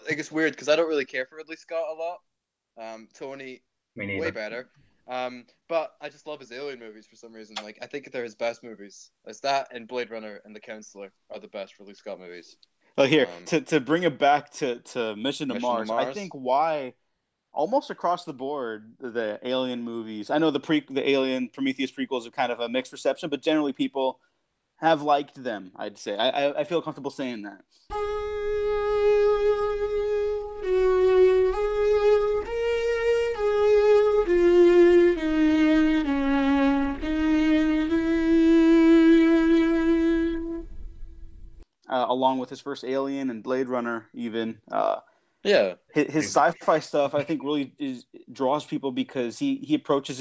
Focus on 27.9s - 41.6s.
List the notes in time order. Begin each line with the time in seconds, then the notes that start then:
27.90 G#4
30.62 F#4
31.52 G#4
32.45 A#4
33.35 G#4
34.26 F4
35.16 D#4
36.04 C#4
37.02 D#4
37.89 E4